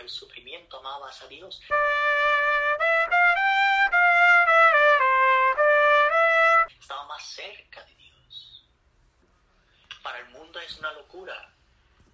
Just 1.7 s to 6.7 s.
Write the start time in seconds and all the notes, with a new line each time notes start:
1.70 D5
2.79 E5
3.10 F5
3.35 G5
3.91 F5
4.46 E5
4.73 D5
4.99 C5
5.57 D5
6.10 E5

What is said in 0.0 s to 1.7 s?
el sufrimiento amabas a Dios,